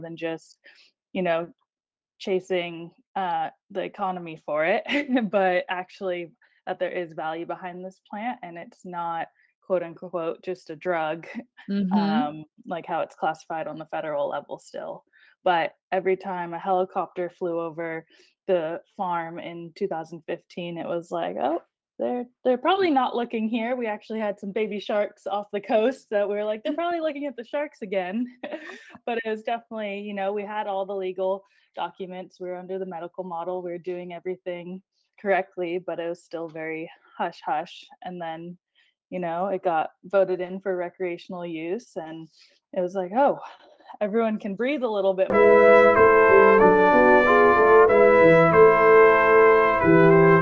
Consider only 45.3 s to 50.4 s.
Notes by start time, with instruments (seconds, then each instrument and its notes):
45.30 tuba G#3, trombone E4, horn B4, trumpet E5
45.95 tuba A3, horn A4, trumpet C5
46.29 tuba G3
46.59 tuba F#3, trombone D4, trumpet D5
46.92 tuba B3, horn F#4
47.25 trombone F4, horn G#4
47.54 tuba A3, horn A4
47.85 tuba G#3, trombone E4, horn B4, trumpet E5
48.20 tuba E3
48.51 tuba A3, horn A4, trumpet C5
49.80 tuba E3, horn G4, trumpet B4
50.10 trumpet C5